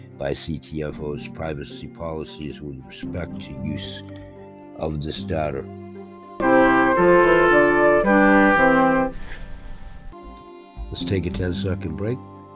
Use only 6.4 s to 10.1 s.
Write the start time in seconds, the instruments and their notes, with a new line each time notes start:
6.40 bassoon C3, clarinet E4, oboe G4, flute C5
6.94 bassoon F3, clarinet F4, oboe A4
7.22 bassoon E3
7.49 bassoon D3, flute D5
8.02 bassoon G3, oboe G4, flute B4
8.08 clarinet D4
8.55 bassoon E3, clarinet C4, flute C5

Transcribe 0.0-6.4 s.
by CTFO's privacy policies with respect to use of this data.